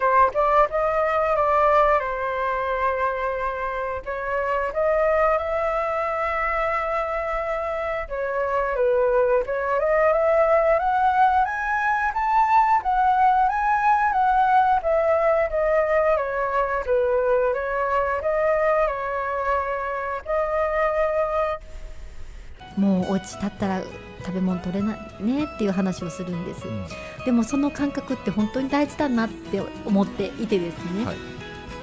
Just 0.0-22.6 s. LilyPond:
\new Staff \with { instrumentName = "flute" } { \time 4/4 \tempo 4 = 89 c''8 d''8 dis''4 d''4 c''4~ | c''2 cis''4 dis''4 | e''1 | cis''4 b'4 cis''8 dis''8 e''4 |
fis''4 gis''4 a''4 fis''4 | gis''4 fis''4 e''4 dis''4 | cis''4 b'4 cis''4 dis''4 | cis''2 dis''2 | }